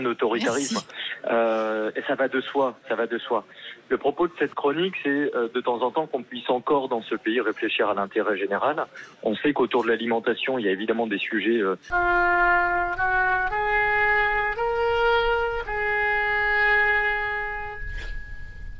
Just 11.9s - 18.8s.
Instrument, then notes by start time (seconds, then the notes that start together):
oboe
11.90 F4
12.96 F#4
13.50 G#4
14.56 A#4
15.65 G#4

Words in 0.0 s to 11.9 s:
autoritarisme. Euh, et ça va de soi, ça va de soi. Le propos de cette chronique, c'est euh, de temps en temps qu'on puisse encore dans ce pays réfléchir à l'intérêt général. On sait qu'autour de l'alimentation, il y a évidemment des sujets euh,